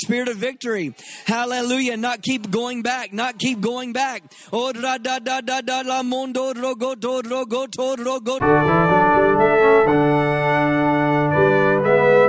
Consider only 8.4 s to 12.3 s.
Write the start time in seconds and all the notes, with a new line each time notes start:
8.40 D3 F#4 A4 D5
8.65 E3 E4
8.88 F#3 D4
9.15 G3
9.37 A3 E5
9.60 C#4
9.85 D3 D4 F#5
11.30 G3 B4 D5
11.82 G#3 B3 E5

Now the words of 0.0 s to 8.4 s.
spirit of victory. Hallelujah. Not keep going back, not keep going back. Oh, da da da da da